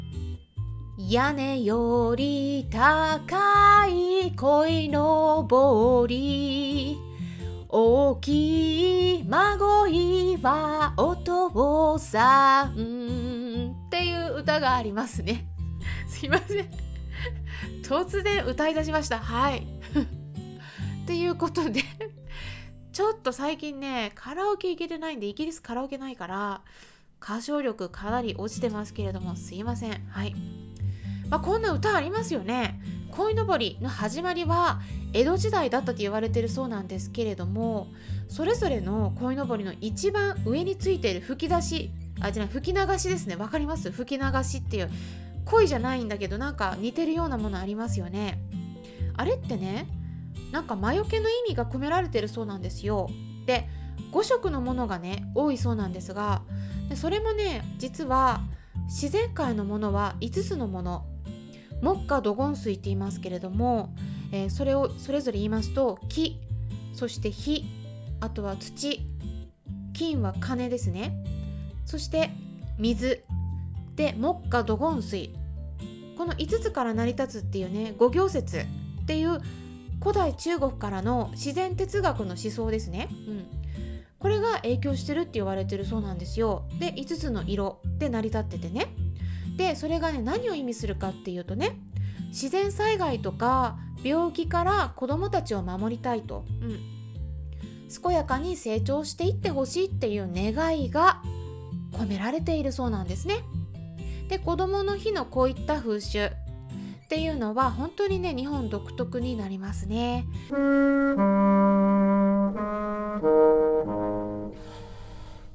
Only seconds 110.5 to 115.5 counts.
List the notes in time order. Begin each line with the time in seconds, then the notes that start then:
110.50 C#4
111.16 G3
112.54 G#3
113.20 D#3
113.83 G#2